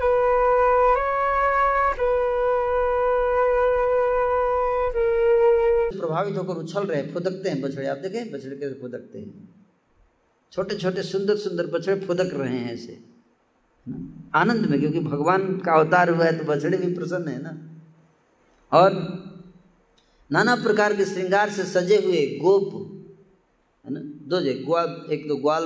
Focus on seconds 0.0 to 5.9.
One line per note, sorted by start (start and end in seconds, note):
0.00 0.95 B4
0.95 1.93 C#5
1.97 4.92 B4
4.93 5.91 A#4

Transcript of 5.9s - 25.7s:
प्रभावित होकर उछल रहे फुदकते हैं बछड़े। आप देखें, बछड़े कैसे फुदकते हैं। छोटे छोटे, सुंदर सुंदर बछड़े फुदक रहे हैं ऐसे। आनंद में, क्योंकि भगवान का अवतार हुआ है तो बछड़े भी प्रसन्न है ना। और नाना प्रकार के श्रृंगार से सजे हुए गोप, है ना? दो जे ग्वाल एक तो ग्वाल